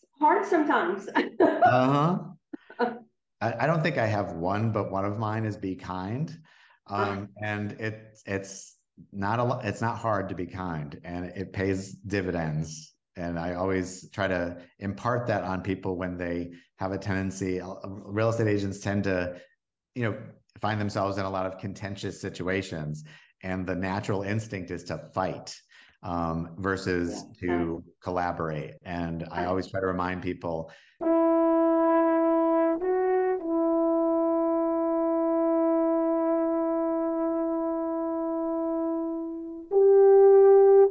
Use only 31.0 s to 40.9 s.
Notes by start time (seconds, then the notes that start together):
31.01 E4
32.80 F#4
33.39 E4
39.71 G4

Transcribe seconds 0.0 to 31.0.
hard sometimes. uh huh. I, I, don't think I have one, but one of mine is be kind, um, and it it's not a lot. It's not hard to be kind, and it pays dividends and I always try to impart that on people when they have a tendency. Uh, real estate agents tend to, you know, find themselves in a lot of contentious situations, and the natural instinct is to fight um, versus yeah. to collaborate. And I always try to remind people,